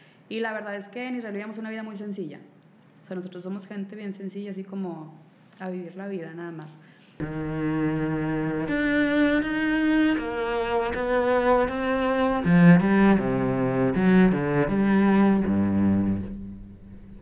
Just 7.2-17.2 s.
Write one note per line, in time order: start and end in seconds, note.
7.20 8.68 D#3
8.68 9.42 D4
9.42 10.17 D#4
10.18 10.93 A#3
10.94 11.68 B3
11.68 12.43 C4
12.45 12.80 F3
12.80 13.18 G3
13.18 13.93 C3
13.95 14.31 F#3
14.31 14.68 D3
14.68 15.43 G3
15.46 16.21 G2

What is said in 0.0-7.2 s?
Y la verdad es que en Israel vivíamos una vida muy sencilla. O sea, nosotros somos gente bien sencilla, así como a vivir la vida nada más.